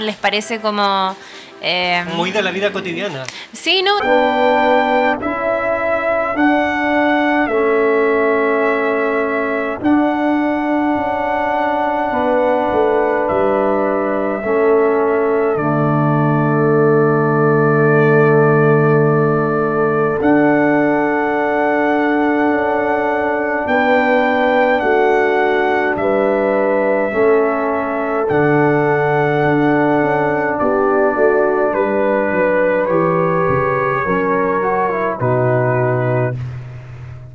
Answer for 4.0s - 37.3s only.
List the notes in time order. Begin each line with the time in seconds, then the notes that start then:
4.00 B3 D4 G5
4.07 B4
5.19 C#4 E4 A4 E5
6.34 D4 F#5
7.47 A3 C#4 E5
9.80 D4 F#5
10.96 C#4
12.11 B3 B4
12.71 A3
13.27 G3 E5
14.43 A3 C#4 A4
15.55 D3 A3 D5
20.20 D4 F#5
22.49 C#4
23.66 B3 B4 G5
24.79 A3 F#4 F#5
25.96 G3 B4 E5
27.11 A3 C#4 A4
28.28 D3 D4 F#5
29.44 D4
30.01 C#4
30.58 B3 G4 D5
31.14 A3 F#4
31.73 G3 B4
32.31 F#3
32.86 E3 G4 C#5
33.48 C#3
34.04 F#3 C#4 A#4
34.62 F#4
34.90 E4
35.19 B2 D#4 F#4 B4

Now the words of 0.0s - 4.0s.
les parece como Eh, Muy de la vida cotidiana. Sí, ¿no?